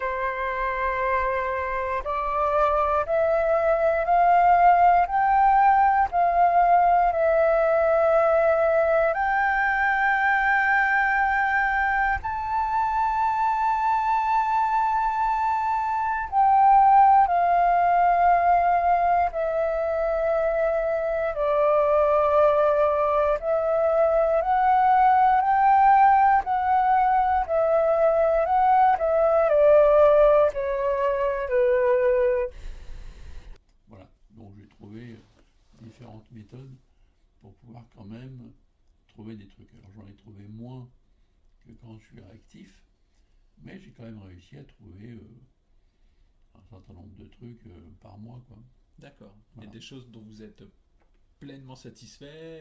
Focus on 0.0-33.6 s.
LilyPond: \new Staff \with { instrumentName = "flute" } { \time 4/4 \tempo 4 = 59 c''2 d''4 e''4 | f''4 g''4 f''4 e''4~ | e''4 g''2. | a''1 |
g''4 f''2 e''4~ | e''4 d''2 e''4 | fis''4 g''4 fis''4 e''4 | fis''8 e''8 d''4 cis''4 b'4 | }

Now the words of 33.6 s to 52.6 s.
Voilà. Donc j'ai trouvé différentes méthodes pour pouvoir quand même trouver des trucs. Alors j'en ai trouvé moins que quand je suis réactif, mais j'ai quand même réussi à trouver euh, un certain nombre de trucs euh, par mois, quoi. D'accord. Voilà. Et des choses dont vous êtes pleinement satisfait,